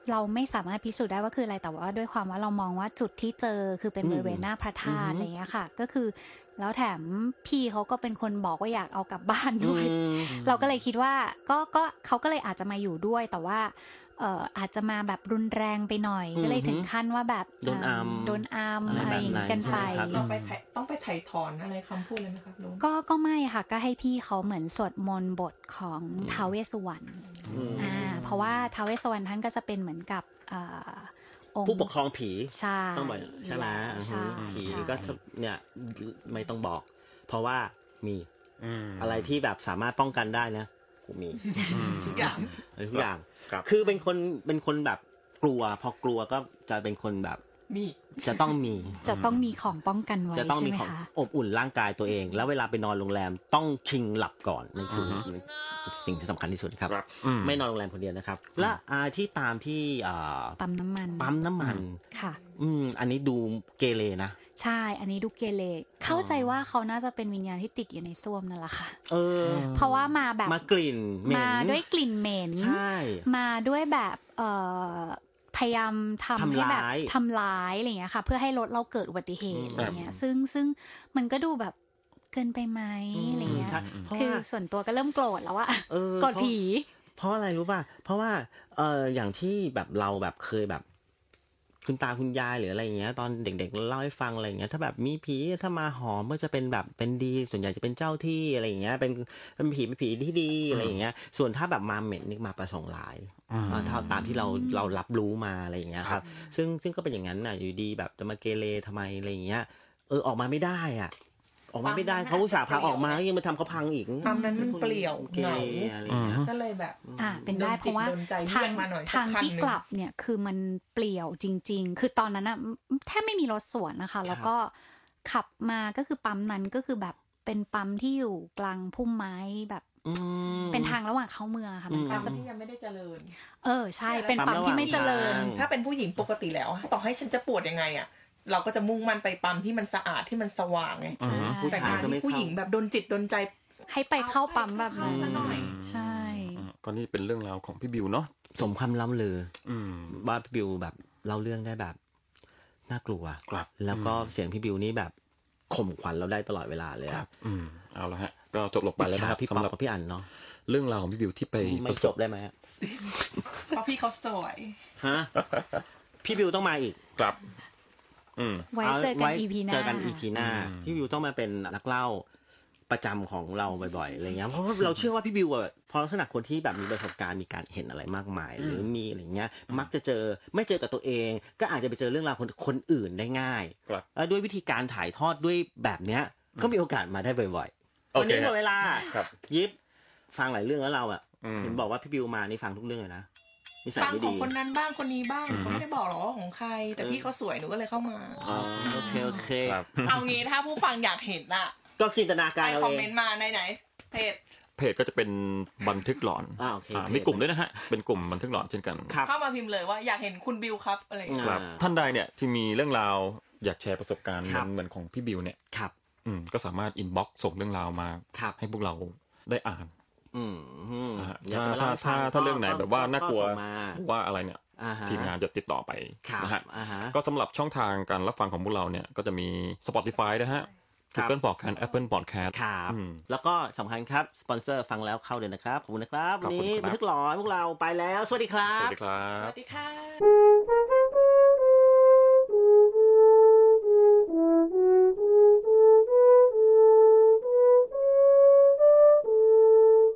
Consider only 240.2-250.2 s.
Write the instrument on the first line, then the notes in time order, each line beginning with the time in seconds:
horn
240.20 G#4
240.67 A#4
240.88 C5
241.12 C#5
241.57 C5
242.49 G#4
242.91 A4
243.82 G#4
244.27 E4
244.70 F#4
245.16 G#4
245.63 A4
246.06 B4
246.51 A4
247.42 B4
247.91 C#5
248.78 D5
249.24 A4